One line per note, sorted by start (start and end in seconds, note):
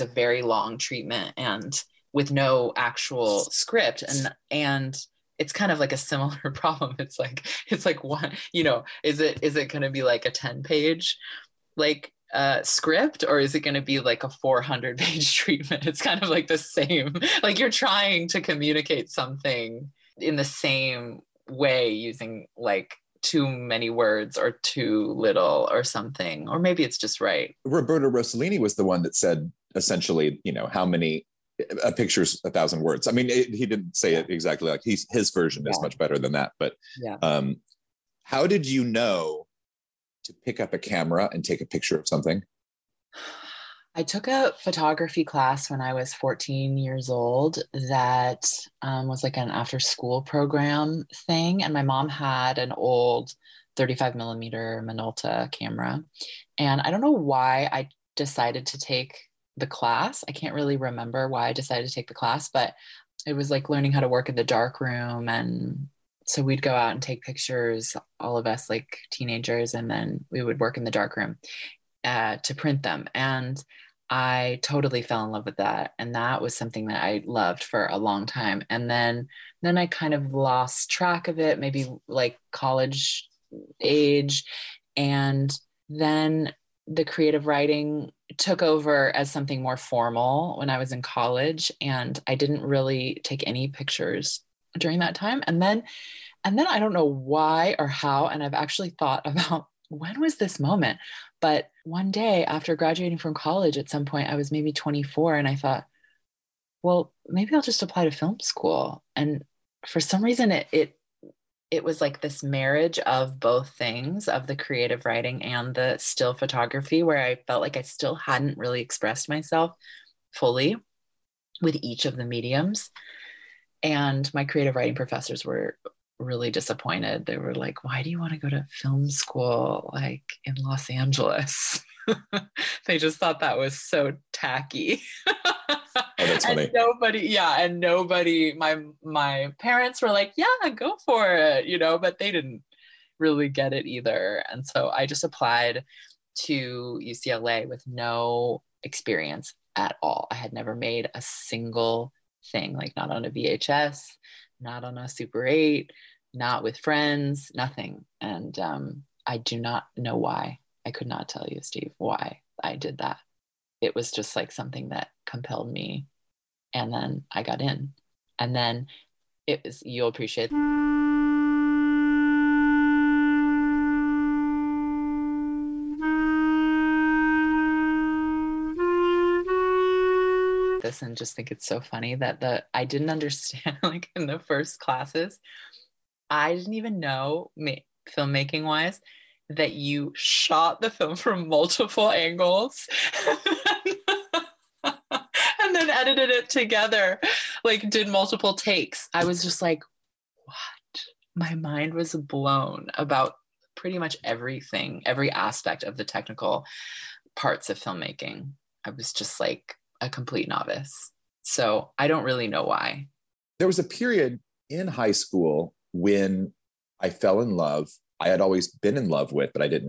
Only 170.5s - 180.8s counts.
170.50 175.99 D4
175.99 178.74 D#4
178.75 179.44 F4
179.44 180.80 F#4